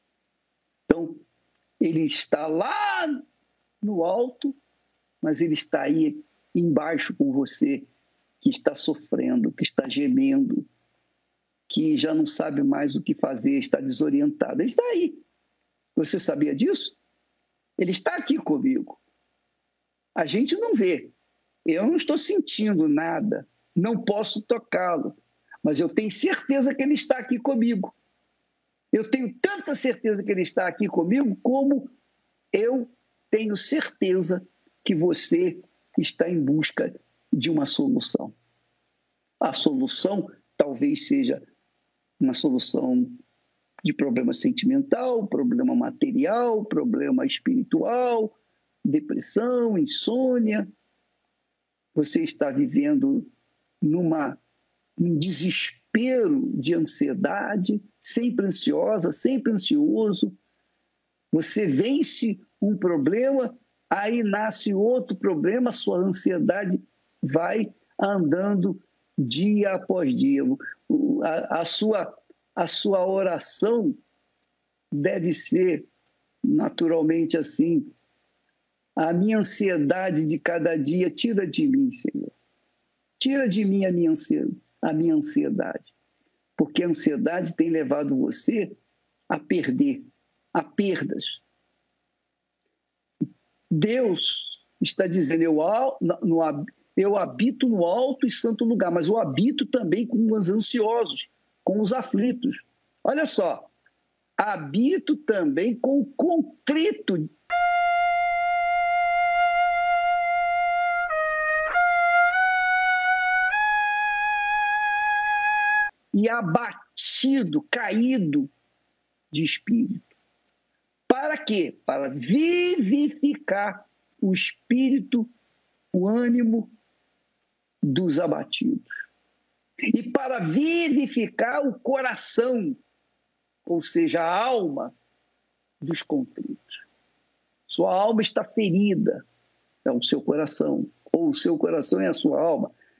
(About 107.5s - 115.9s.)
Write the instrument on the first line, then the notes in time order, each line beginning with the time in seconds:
trumpet
107.50 F5
111.08 D#5
111.73 F5
112.32 F#5
113.51 G#5